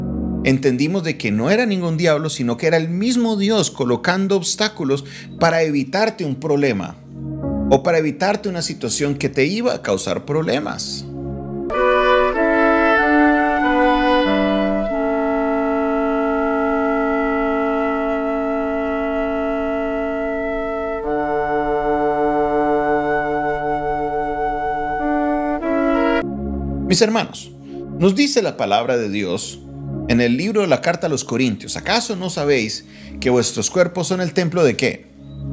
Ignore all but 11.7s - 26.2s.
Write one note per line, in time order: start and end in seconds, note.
11.70 12.33 B3
11.70 12.33 F#4
11.70 12.33 B4
11.70 12.33 D5
12.33 12.96 C#4
12.33 12.95 E4
12.33 13.59 A4
12.33 12.96 E5
12.95 14.84 D4
12.95 13.61 D4
12.95 14.22 F#5
13.61 14.24 B3
13.61 14.89 B4
14.24 14.87 G3
14.24 21.03 E5
14.87 21.01 A3
14.87 21.03 C#4
14.87 25.93 A4
21.01 24.96 D3
21.01 25.59 D4
21.01 25.60 F#5
24.97 25.60 D4
25.59 26.22 C#4
25.59 26.22 E4
25.59 26.22 E5
25.93 26.22 A#4